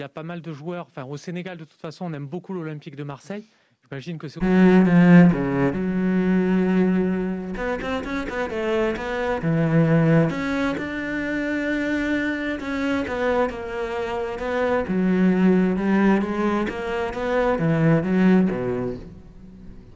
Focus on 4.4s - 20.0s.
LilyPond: \new Staff \with { instrumentName = "cello" } { \time 4/4 \tempo 4 = 132 fis4 f4 cis4 fis4~ | fis2. b8 c'8 | cis'8 b8 a4 b4 e4~ | e4 cis'4 d'2~ |
d'2 cis'4 b4 | ais2 b4 fis4~ | fis4 g4 gis4 ais4 | b4 e4 fis4 b,4 | }